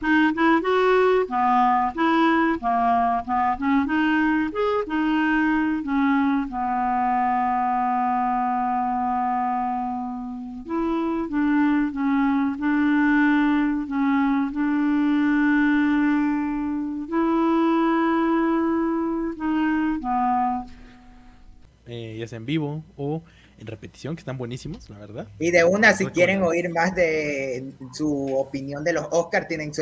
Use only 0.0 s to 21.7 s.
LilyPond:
\new Staff \with { instrumentName = "clarinet" } { \time 4/4 \tempo 4 = 93 dis'8 e'8 fis'4 b4 e'4 | ais4 b8 cis'8 dis'4 gis'8 dis'8~ | dis'4 cis'4 b2~ | b1~ |
b8 e'4 d'4 cis'4 d'8~ | d'4. cis'4 d'4.~ | d'2~ d'8 e'4.~ | e'2 dis'4 b4 | }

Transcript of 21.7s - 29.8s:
eh, ya sea en vivo o en repetición, que están buenísimos, la verdad. Y de una, si quieren oír más de su opinión de los Oscars, tienen su